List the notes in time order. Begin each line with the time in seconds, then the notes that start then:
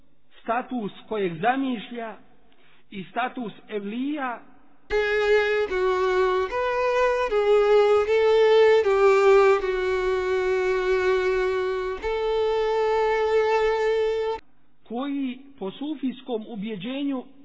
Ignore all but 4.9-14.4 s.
4.90 G#4
5.70 F#4
6.50 B4
7.29 G#4
8.07 A4
8.84 G4
9.61 F#4
12.02 A4